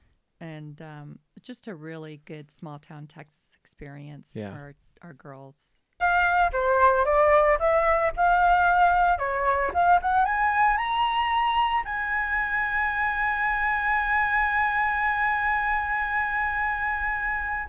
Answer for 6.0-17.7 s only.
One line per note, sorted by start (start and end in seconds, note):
6.00 6.51 F5
6.52 7.05 C5
7.05 7.58 D5
7.59 8.12 E5
8.16 9.18 F5
9.18 9.71 C#5
9.73 10.00 F5
10.01 10.25 F#5
10.25 10.77 G#5
10.77 11.83 A#5
11.84 17.68 G#5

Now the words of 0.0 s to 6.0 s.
and um, just a really good small town Texas experience Yeah. for our, our girls.